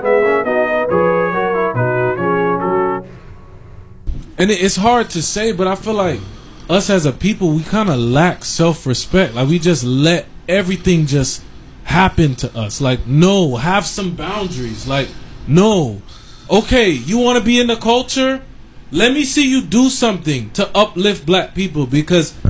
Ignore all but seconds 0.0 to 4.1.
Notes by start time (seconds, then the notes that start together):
0.00 G#3 B3 G#4 E5
0.23 A#3 C#4
0.44 B3 D#4 F#4 D#5
0.68 B4
0.89 F3 G#4 C#5
1.32 F#3 F#4 A#4
1.54 E4
1.74 B2 D#4 F#4 B4
2.16 F3 C#4 G#4 C#5
2.60 F#3 F#4 A4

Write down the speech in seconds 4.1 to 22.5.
and it, it's hard to say, but I feel like us as a people, we kind of lack self respect. Like we just let everything just happen to us. Like no, have some boundaries. Like no, okay, you want to be in the culture. Let me see you do something to uplift black people because